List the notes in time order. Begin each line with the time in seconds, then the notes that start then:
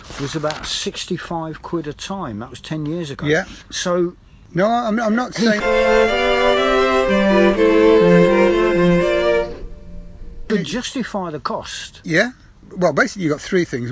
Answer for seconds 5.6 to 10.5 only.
5.60 A3 A4 C5 F5
6.07 B3 G4 D5
6.56 C4 E5
6.77 C5
7.07 G3 D5
7.29 F4 B4
7.53 A3 E4 A4 C5
8.00 F3 F4
8.26 G3 A#4
8.50 A3 C5
8.75 F3
9.00 A#3 D5
9.24 A#4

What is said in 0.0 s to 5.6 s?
was about 65 quid a time. That was 10 years ago. Yeah. So No, I'm, I'm not he saying.